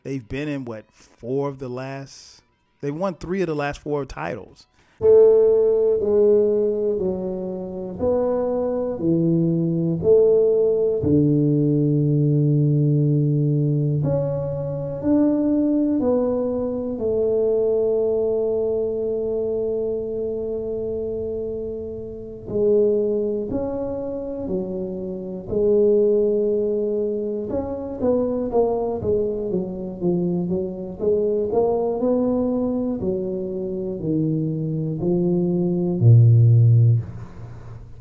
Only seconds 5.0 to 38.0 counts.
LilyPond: \new Staff \with { instrumentName = "tuba" } { \time 4/4 \tempo 4 = 60 a4 gis4 fis4 b4 | e4 a4 d2~ | d4 cis'4 d'4 b4 | a1~ |
a4. gis4 cis'4 fis8~ | fis8 gis2 cis'8 b8 ais8 | gis8 fis8 f8 fis8 gis8 ais8 b4 | fis4 dis4 f4 ais,4 | }